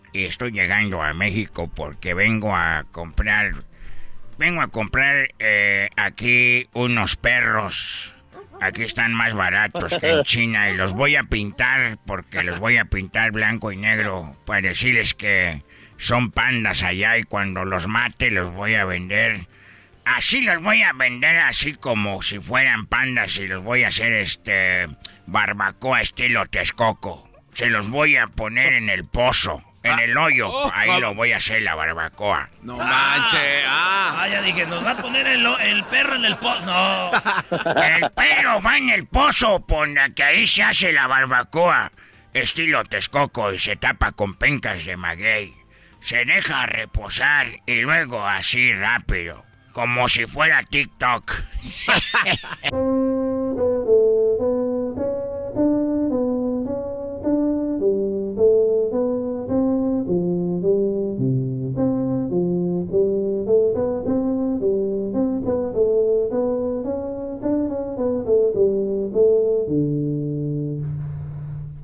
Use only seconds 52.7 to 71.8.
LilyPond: \new Staff \with { instrumentName = "tuba" } { \time 4/4 \tempo 4 = 106 c'4. b8 a4 b4 | cis'4 d'4 b4 cis'4 | d'4 g4 a4 b4 | c'4 f4 g4 c4 |
c'4 f4 g4 a8 b8 | c'4 g4 c'8 b8 a4 | b4 cis'4 d'8 cis'8 b8 a8 | g4 a4 d2 | }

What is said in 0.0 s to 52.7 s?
y estoy llegando a México porque vengo a comprar, vengo a comprar eh, aquí unos perros. Aquí están más baratos que en China y los voy a pintar porque los voy a pintar blanco y negro para decirles que son pandas allá y cuando los mate los voy a vender. Así los voy a vender así como si fueran pandas y los voy a hacer este barbacoa estilo Texcoco. Se los voy a poner en el pozo, en el hoyo. Oh, Ahí lo voy a hacer la barbacoa. No manche. Ah. Ah, ya dije, nos va a poner el, el perro en el pozo. No. El perro va en el pozo, ponga que ahí se hace la barbacoa. Estilo Texcoco y se tapa con pencas de maguey. Se deja reposar y luego así rápido. Como si fuera TikTok.